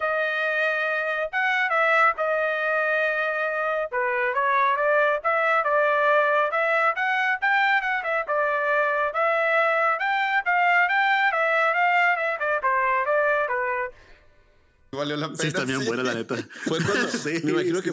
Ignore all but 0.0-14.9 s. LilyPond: \new Staff \with { instrumentName = "trumpet" } { \time 4/4 \tempo 4 = 138 dis''2. fis''4 | e''4 dis''2.~ | dis''4 b'4 cis''4 d''4 | e''4 d''2 e''4 |
fis''4 g''4 fis''8 e''8 d''4~ | d''4 e''2 g''4 | f''4 g''4 e''4 f''4 | e''8 d''8 c''4 d''4 b'4 | }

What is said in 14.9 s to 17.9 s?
valió la pena. Sí, están bien sí". buenas, la neta. Fue cuando, Sí, me imagino sí, que